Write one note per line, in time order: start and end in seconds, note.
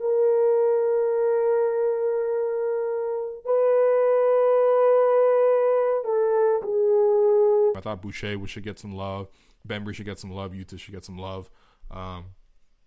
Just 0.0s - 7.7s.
0.00 3.45 A#4
3.45 6.04 B4
6.04 6.62 A4
6.62 7.75 G#4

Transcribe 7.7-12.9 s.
I thought Boucher should get some love. Bembry should get some love. Yuta should get some love. Um,